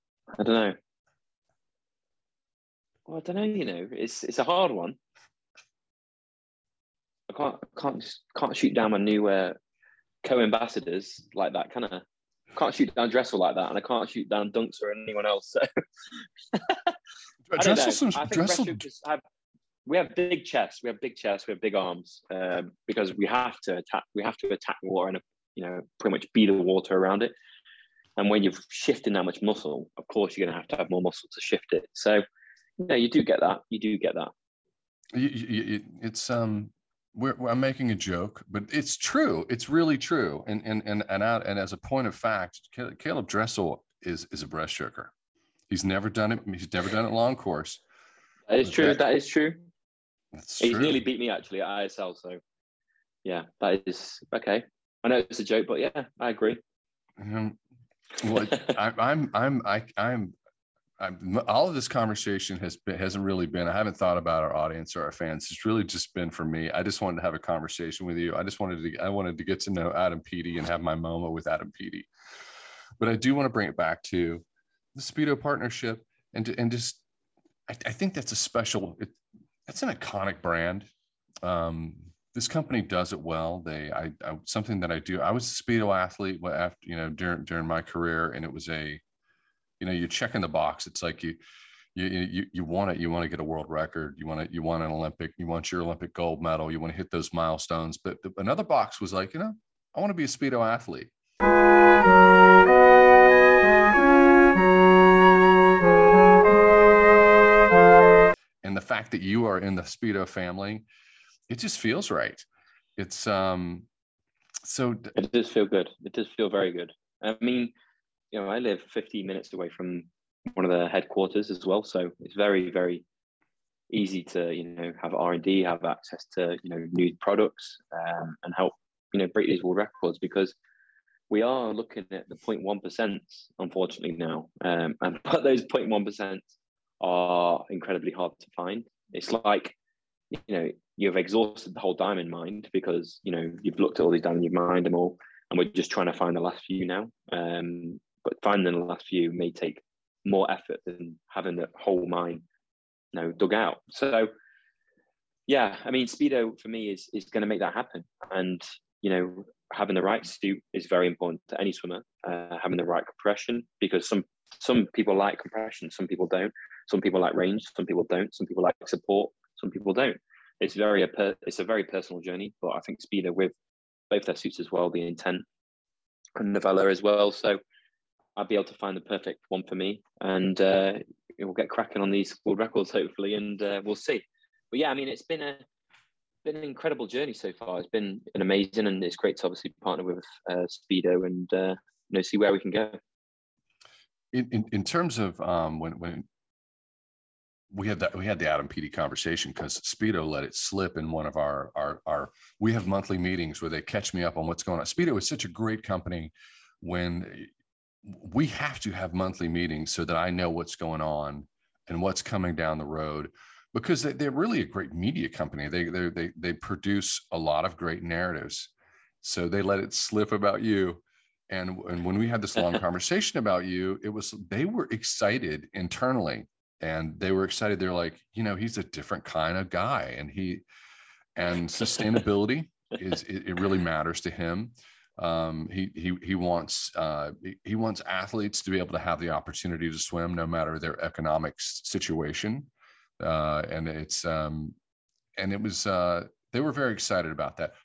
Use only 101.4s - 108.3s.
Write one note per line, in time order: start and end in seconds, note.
101.40 102.04 G#3
101.40 102.00 F4
101.40 102.02 B4
101.40 102.00 G#5
102.00 102.65 F#3
102.00 103.90 F#4
102.00 102.65 A#4
102.00 102.63 A#5
102.65 103.59 B3
102.65 103.92 D#5
102.65 103.28 F#5
103.28 104.54 G#5
103.62 103.93 G#3
103.92 104.54 C#4
103.92 104.55 F4
103.92 106.44 C#5
104.54 105.80 F#3
104.54 105.79 F#4
104.54 105.81 A#5
105.79 106.11 F3
105.79 107.68 G#4
105.79 106.42 G#5
106.11 106.43 F#3
106.42 107.70 G#3
106.42 108.33 C5
106.42 107.69 D#5
107.68 108.33 F3
107.68 108.31 A4
107.68 108.00 F5
108.00 108.32 D#5